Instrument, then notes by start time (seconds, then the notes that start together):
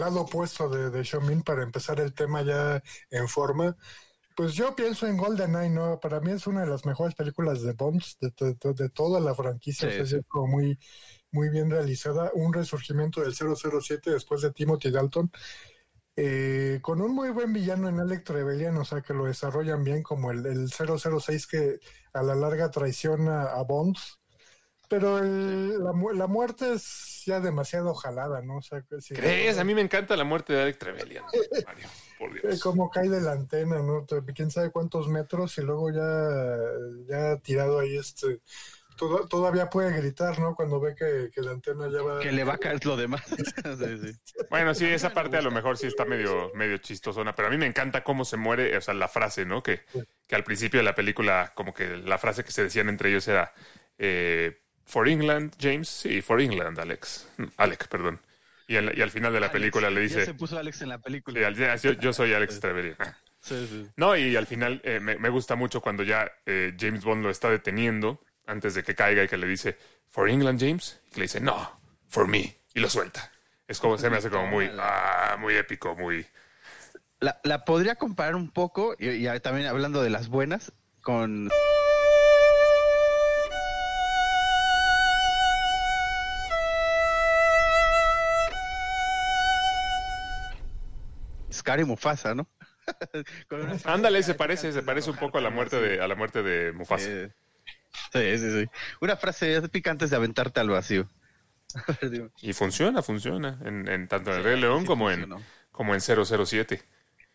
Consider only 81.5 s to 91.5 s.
violin
81.50 D5
83.50 F#5
86.50 E5
88.51 F#5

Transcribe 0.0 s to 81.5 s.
lado opuesto de, de Xiaomin, para empezar el tema ya en forma, pues yo pienso en GoldenEye, ¿no? Para mí es una de las mejores películas de Bond, de, de- de- de toda la franquicia, Sí, o sea, sí. es como muy, muy bien realizada. Un resurgimiento del 007 después de Timothy Dalton. Eh, con un muy buen villano en Alec Trevelyan, o sea que lo desarrollan bien como el, el 006 que a la larga traiciona a Bond, pero el- la, mu- la muerte es ya demasiado jalada, ¿no? O sea, que si- ¿Crees? A mí me encanta la muerte de Alec Trevelyan, Mario, por Eh, Dios. Como cae de la antena, ¿no? Quién sabe cuántos metros y luego ya, ya tirado ahí, este, todo- todavía puede gritar, ¿no? Cuando ve que, que la antena ya va. Que le va a caer lo demás. Sí, sí. Bueno, sí, esa parte a lo mejor sí está medio, medio chistosona, pero a mí me encanta cómo se muere, o sea, la frase, ¿no? Que, que al principio de la película, como que la frase que se decían entre ellos era eh, For England, James, sí, For England, Alex. Alec, perdón. Y, al- y al final de la película le Ya se dice, puso Alex en la película. yo, yo soy Alex Trevelyan. Sí, sí. No, y al final eh, me, me gusta mucho cuando ya eh, James Bond lo está deteniendo antes de que caiga y que le dice, For England, James, y que le dice, no, for me, y lo suelta. Es como, se me hace como muy, ah, muy épico, muy... La, la podría comparar un poco, y, y también hablando de las buenas, con